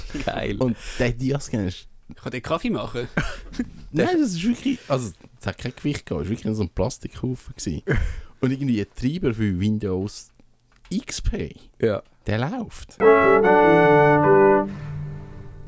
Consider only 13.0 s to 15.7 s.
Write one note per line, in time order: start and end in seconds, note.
13.00 13.20 A3
13.00 13.44 C#4
13.00 14.24 A4
13.00 13.41 E5
13.23 13.43 G3
13.43 13.63 F#3
13.43 14.67 D4
13.43 14.22 F#5
13.63 13.83 E3
13.83 14.24 D3
14.22 14.65 G3
14.22 14.65 G4
14.22 14.63 B4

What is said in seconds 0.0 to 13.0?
geil. Und der Dia-Scanner ist kann den Kaffee machen? Nein, das ist wirklich. Also, es hat kein Gewicht gehabt, es war wirklich so ein Plastikhaufen. Und irgendwie ein Treiber für Windows XP. Ja. Der läuft.